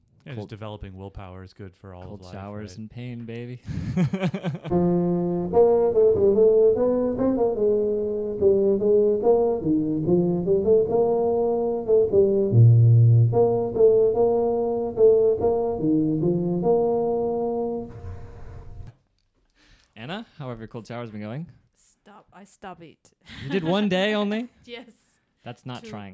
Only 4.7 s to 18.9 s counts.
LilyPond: \new Staff \with { instrumentName = "tuba" } { \time 4/4 \tempo 4 = 146 f2 ais4 a8 g8 | a4 b4 c'8 ais8 gis4~ | gis4 g4 gis4 ais4 | dis4 f4 g8 a8 ais4~ |
ais4. a8 g4 ais,4~ | ais,4 ais4 a4 ais4~ | ais4 a4 ais4 dis4 | f4 ais2. | }